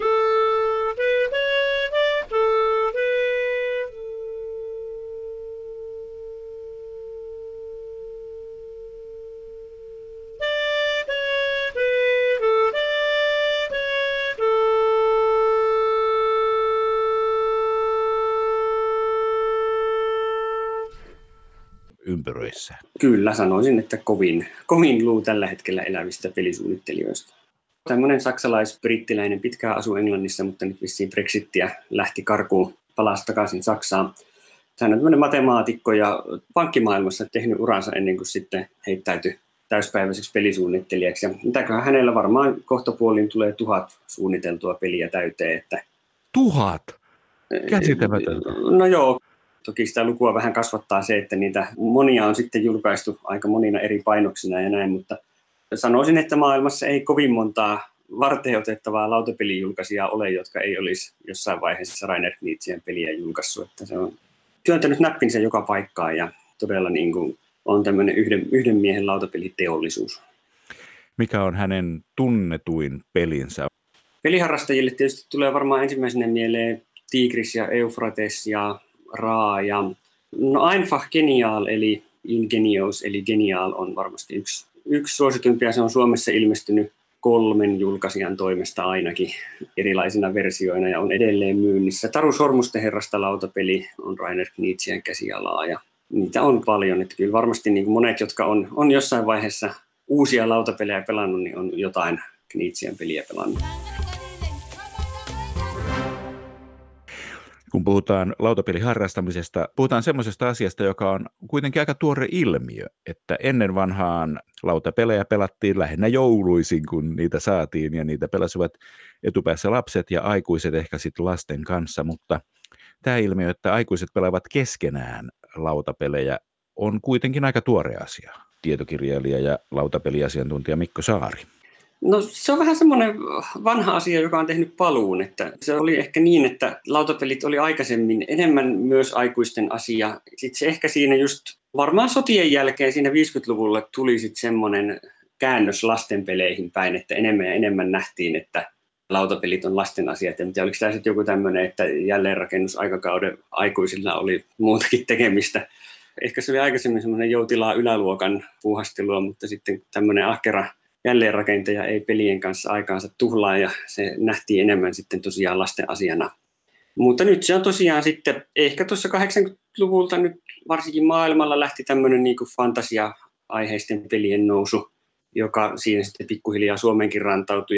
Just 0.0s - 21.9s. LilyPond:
\new Staff \with { instrumentName = "clarinet" } { \time 4/4 \tempo 4 = 92 a'4. b'8 cis''4 d''8 a'8~ | a'8 b'4. a'2~ | a'1~ | a'1 |
d''4 cis''4 b'4 a'8 d''8~ | d''4 cis''4 a'2~ | a'1~ | a'1 | }